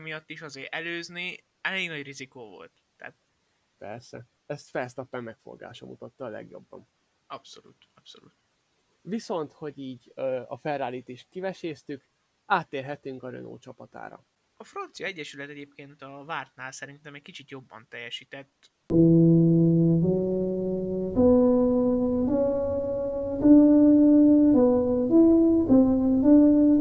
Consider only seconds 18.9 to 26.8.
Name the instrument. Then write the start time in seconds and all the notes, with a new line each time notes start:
tuba
18.90 E3
20.01 F#3
21.15 B3
22.27 C#4
23.41 D4
24.53 B3
25.09 E4
25.68 C4
26.22 D4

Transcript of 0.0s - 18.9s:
miatt is azért előzni elég nagy rizikó volt. Tehát... Persze. ezt Verstappen megforgása mutatta a legjobban. Abszolút, abszolút. Viszont, hogy így a ferrari is kiveséztük, áttérhetünk a Renault csapatára. A francia egyesület egyébként a vártnál szerintem egy kicsit jobban teljesített.